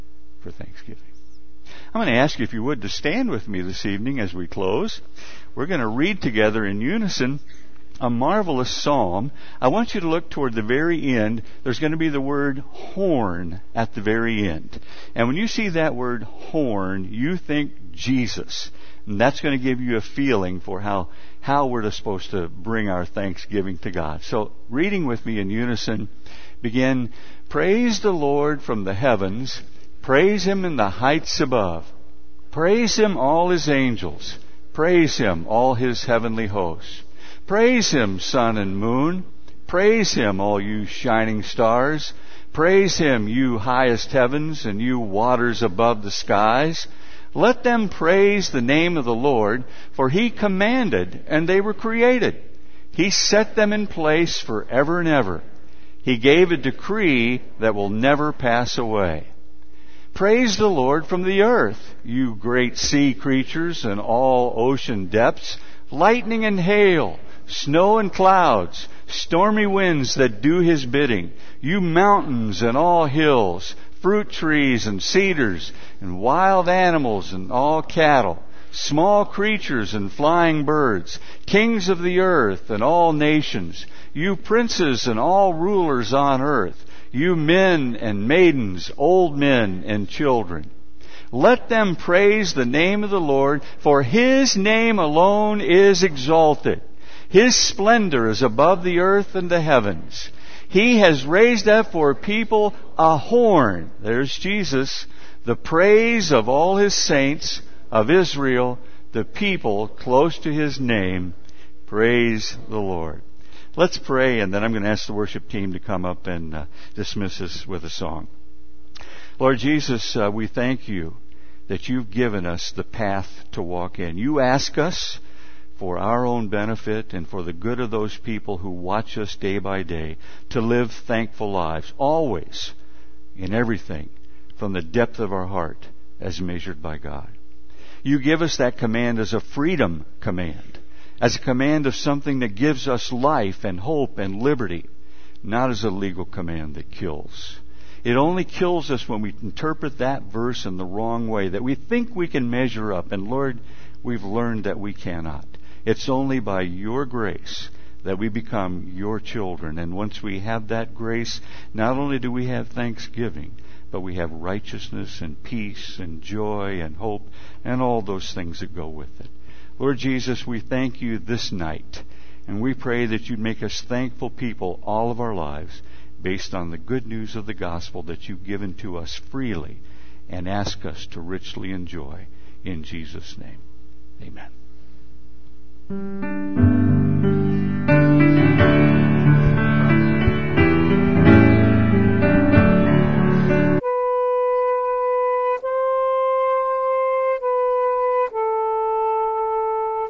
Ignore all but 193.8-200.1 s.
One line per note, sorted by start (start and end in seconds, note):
193.80 195.59 B4
195.61 197.39 C5
197.39 198.29 B4
198.30 200.09 A4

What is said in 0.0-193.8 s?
for Thanksgiving. I'm going to ask you, if you would, to stand with me this evening as we close. We're going to read together in unison a marvelous psalm. I want you to look toward the very end. There's going to be the word horn at the very end. And when you see that word horn, you think Jesus. And that's going to give you a feeling for how, how we're supposed to bring our thanksgiving to God. So, reading with me in unison, begin, Praise the Lord from the heavens. Praise Him in the heights above. Praise Him, all His angels. Praise Him, all His heavenly hosts. Praise him, sun and moon. Praise him, all you shining stars. Praise him, you highest heavens and you waters above the skies. Let them praise the name of the Lord, for he commanded and they were created. He set them in place forever and ever. He gave a decree that will never pass away. Praise the Lord from the earth, you great sea creatures and all ocean depths, lightning and hail, snow and clouds, stormy winds that do his bidding, you mountains and all hills, fruit trees and cedars, and wild animals and all cattle, small creatures and flying birds, kings of the earth and all nations, you princes and all rulers on earth, you men and maidens, old men and children. Let them praise the name of the Lord, for His name alone is exalted. His splendor is above the earth and the heavens. He has raised up for people a horn. There's Jesus. The praise of all His saints of Israel, the people close to His name. Praise the Lord. Let's pray and then I'm going to ask the worship team to come up and uh, dismiss us with a song. Lord Jesus, uh, we thank you that you've given us the path to walk in. You ask us for our own benefit and for the good of those people who watch us day by day to live thankful lives, always, in everything, from the depth of our heart as measured by God. You give us that command as a freedom command, as a command of something that gives us life and hope and liberty, not as a legal command that kills. It only kills us when we interpret that verse in the wrong way, that we think we can measure up. And Lord, we've learned that we cannot. It's only by your grace that we become your children. And once we have that grace, not only do we have thanksgiving, but we have righteousness and peace and joy and hope and all those things that go with it. Lord Jesus, we thank you this night. And we pray that you'd make us thankful people all of our lives based on the good news of the gospel that you've given to us freely and ask us to richly enjoy. In Jesus' name, amen.